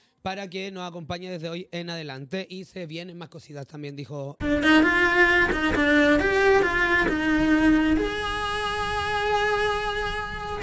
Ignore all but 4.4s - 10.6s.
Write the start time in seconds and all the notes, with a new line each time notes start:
4.40 D4
4.62 D#4
4.82 F4
5.52 D#4
5.75 D4
6.19 G4
6.62 F4
7.08 D#4
7.97 G#4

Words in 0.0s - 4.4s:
para que nos acompañe desde hoy en adelante y se vienen más cositas también, dijo